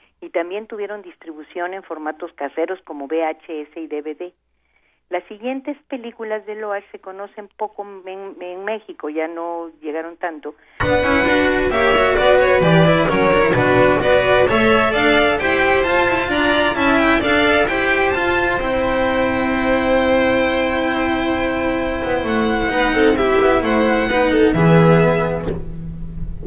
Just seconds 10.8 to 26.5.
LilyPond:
<<
  \new Staff \with { instrumentName = "violin" } { \time 4/4 \tempo 4 = 131 fis''2 e''4 d''8 cis''8 | d''4 cis''4 b'4 d''4 | e''4 f''4 g''4 a''4 | ais''4 a''8 g''8 f''4 g''4 |
a''4 g''2.~ | g''1~ | g''4 fis''2 e''4 | fis''2 e''2 | }
  \new Staff \with { instrumentName = "violin" } { \time 4/4 b'2 cis''4 b'4~ | b'4 ais'4 fis'4 b'4 | cis''4 d''4 c''2 | d''4 e''4 d''4 c''4~ |
c''1~ | c''1~ | c''2 b'8 a'8 g'4 | c''4 b'8 a'8 gis'2 | }
  \new Staff \with { instrumentName = "cello" } { \time 4/4 d'8 e'8 fis'4 g'8 fis'4. | g'8 e'8 cis'8 d'16 e'16 d'4 fis'4 | a'2 g'4 f'4~ | f'4 e'4 a'4 g'4 |
f'4 e'2.~ | e'1~ | e'2 dis'4 e'4~ | e'4 dis'4 b2 | }
  \new Staff \with { instrumentName = "double bass" } { \time 4/4 b8 cis'8 d'4 ais4 b4 | e4 fis4 b,4 b4 | a4 d'4 e'4 f'8 e'8 | d'4 cis'4 d'4 e'4 |
f'4 c'2.~ | c'1~ | c'8 b8 a4 b8 c'4 b8 | a4 b4 e2 | }
>>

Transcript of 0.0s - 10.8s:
y también tuvieron distribución en formatos caseros como VHS y DVD. Las siguientes películas de Loach se conocen poco en, México, ya no llegaron tanto,